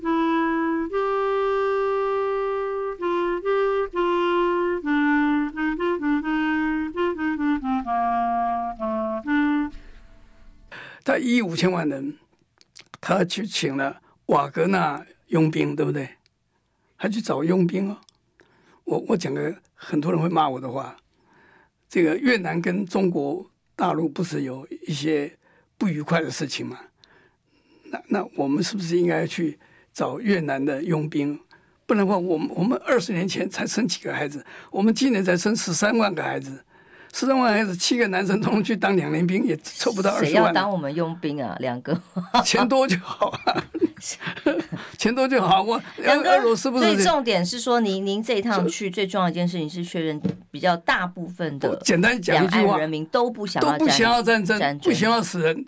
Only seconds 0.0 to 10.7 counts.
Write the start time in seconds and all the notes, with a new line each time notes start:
0.00 E4
0.90 G4
2.98 F4
3.42 G4
3.93 F4
4.81 D4
5.53 D#4
5.76 F4
5.98 D4
6.21 D#4
6.93 F4
7.14 D#4
7.36 D4
7.60 C4
7.84 A#3
8.76 A3
9.23 D4